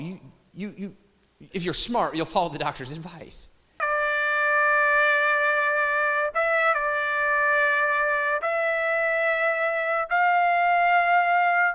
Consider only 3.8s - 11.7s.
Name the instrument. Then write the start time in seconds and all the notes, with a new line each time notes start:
trumpet
3.80 D5
6.34 E5
6.74 D5
8.41 E5
10.09 F5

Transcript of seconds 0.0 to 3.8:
You, you, you, if you're smart, you'll follow the doctor's advice.